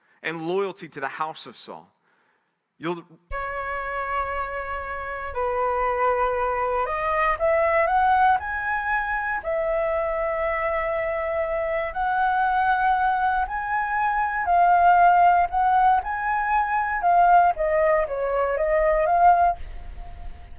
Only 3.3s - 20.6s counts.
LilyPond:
\new Staff \with { instrumentName = "flute" } { \time 4/4 \tempo 4 = 118 cis''1 | b'2. dis''4 | e''4 fis''4 gis''2 | e''1~ |
e''4 fis''2. | gis''2 f''2 | fis''4 gis''2 f''4 | dis''4 cis''4 dis''4 f''4 | }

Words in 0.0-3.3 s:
and loyalty to the house of Saul. You'll